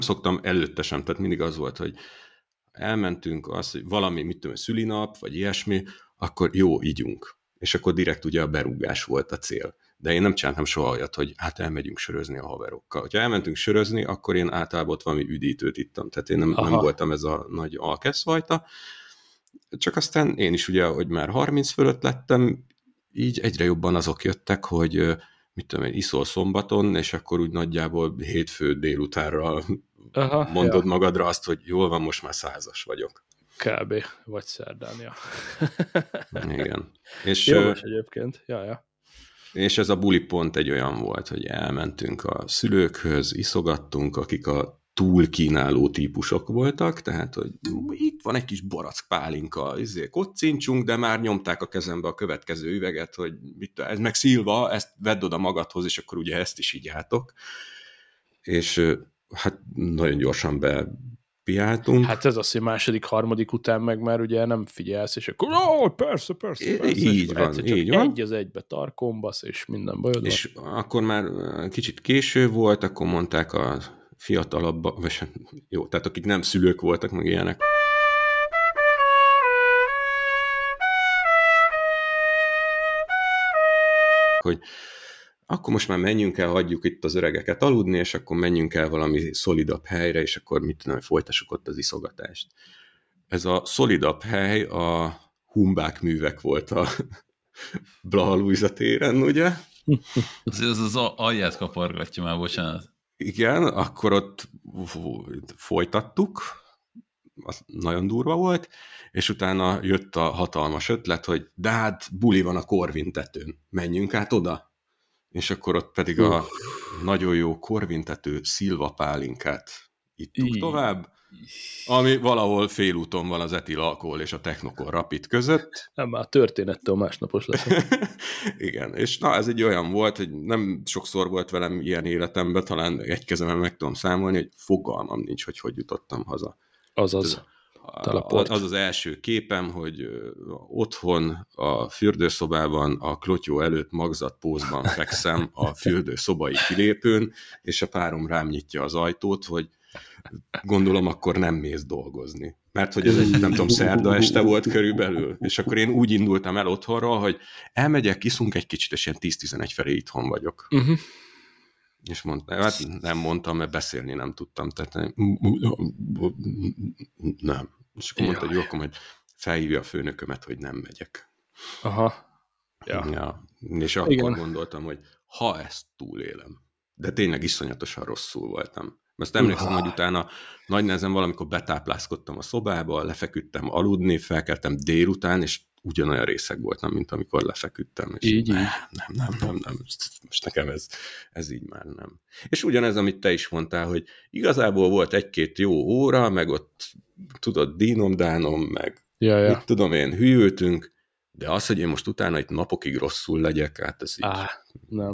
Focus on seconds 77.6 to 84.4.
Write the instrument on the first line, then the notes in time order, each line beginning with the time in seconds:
trumpet
77.60 D5
78.52 E5
78.76 D5
78.97 C#5
79.41 B4
79.86 C#5
80.80 F#5
81.24 E5
81.70 D#5
83.08 F#5
83.53 D#5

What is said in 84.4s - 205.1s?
hogy akkor most már menjünk el, hagyjuk itt az öregeket aludni, és akkor menjünk el valami szolidabb helyre, és akkor mit tudom, folytassuk ott az iszogatást. Ez a szolidabb hely a humbák művek volt a Blaha Luisa téren, ugye? Az az, az alját kapargatja már, bocsánat. Igen, akkor ott folytattuk, az nagyon durva volt, és utána jött a hatalmas ötlet, hogy de hát buli van a korvintetőn, menjünk át oda. És akkor ott pedig a nagyon jó korvintető szilva pálinkát ittuk tovább, ami valahol félúton van az etil alkohol és a technokor rapid között. Nem, már történettől másnapos lesz. Igen, és na, ez egy olyan volt, hogy nem sokszor volt velem ilyen életemben, talán egy kezemen meg tudom számolni, hogy fogalmam nincs, hogy hogy jutottam haza. Azaz. Teleport. Az az első képem, hogy otthon a fürdőszobában a klotyó előtt magzat pózban fekszem a fürdőszobai kilépőn, és a párom rám nyitja az ajtót, hogy gondolom akkor nem mész dolgozni. Mert hogy ez egy, nem tudom, szerda este volt körülbelül, és akkor én úgy indultam el otthonról, hogy elmegyek, kiszunk egy kicsit, és ilyen 10-11 felé itthon vagyok. Uh-huh. És mondta, hát nem mondtam, mert beszélni nem tudtam, tehát nem. És akkor mondta, hogy jó, akkor majd felhívja a főnökömet, hogy nem megyek. Aha. Ja. ja. És akkor Igen. gondoltam, hogy ha ezt túlélem, de tényleg iszonyatosan rosszul voltam. Mert emlékszem, hogy utána nagy nehezen valamikor betáplázkodtam a szobába, lefeküdtem aludni, felkeltem délután, és ugyanolyan részeg voltam, mint amikor lefeküdtem. És így, nem, nem, nem, nem, nem, most nekem ez, ez így már nem. És ugyanez, amit te is mondtál, hogy igazából volt egy-két jó óra, meg ott tudod, dínom-dánom, meg ja, ja. mit tudom én, hűltünk, de az, hogy én most utána itt napokig rosszul legyek, hát ez így... Á, nem,